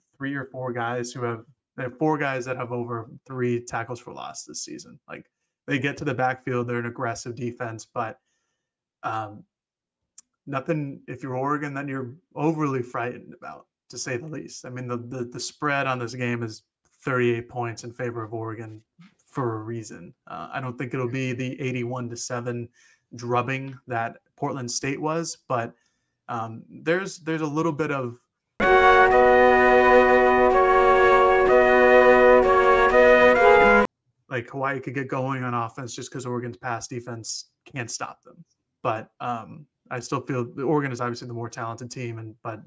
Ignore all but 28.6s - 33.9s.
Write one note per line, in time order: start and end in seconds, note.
28.60 29.11 A#3
28.60 33.38 F#4
28.60 29.08 C#5
28.60 29.08 F#5
29.10 30.50 B3
29.10 30.52 B4
29.10 30.53 D#5
30.50 31.45 A#3
30.50 31.47 C#5
31.47 32.43 B3
31.47 32.43 B4
31.47 32.43 D#5
32.43 32.90 A#3
32.43 32.91 C#5
32.43 32.90 C#5
32.90 33.36 B3
32.90 33.85 B4
32.90 33.34 D#5
33.34 33.60 A#3
33.34 33.85 G#4
33.34 33.82 F5
33.63 33.85 G#3